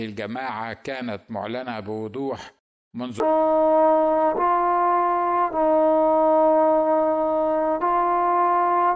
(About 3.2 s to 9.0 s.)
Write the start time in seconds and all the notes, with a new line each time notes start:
3.20 D#4
4.36 F4
5.51 D#4
7.80 F4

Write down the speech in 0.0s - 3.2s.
الجماعة كانت معلنة بوضوح منذ